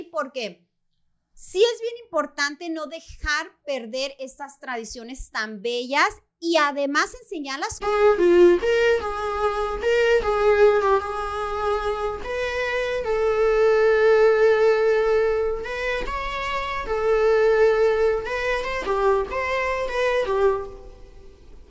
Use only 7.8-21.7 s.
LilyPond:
\new Staff \with { instrumentName = "viola" } { \time 4/4 \tempo 4 = 149 gis'4 f'4 ais'4 gis'4~ | gis'4 ais'4 gis'4. g'8 | gis'2. b'4~ | b'4 a'2.~ |
a'2.~ a'8 b'8~ | b'8 cis''2 a'4.~ | a'2 b'4 c''8 g'8~ | g'8 c''4. b'4 g'4 | }